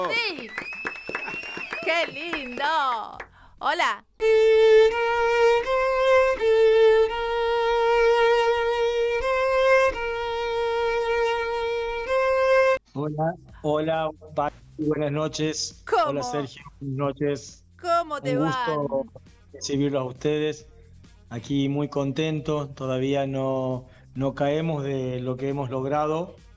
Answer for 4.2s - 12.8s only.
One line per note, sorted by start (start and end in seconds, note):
4.20 4.91 A4
4.91 5.62 A#4
5.64 6.36 C5
6.39 7.08 A4
7.08 9.21 A#4
9.21 9.92 C5
9.93 12.06 A#4
12.06 12.77 C5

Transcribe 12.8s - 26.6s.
Hola, hola, Pati, buenas noches. ¿Cómo? Hola Sergio, buenas noches. ¿Cómo te Un va? gusto recibirlos a ustedes. Aquí muy contento, todavía no, no caemos de lo que hemos logrado,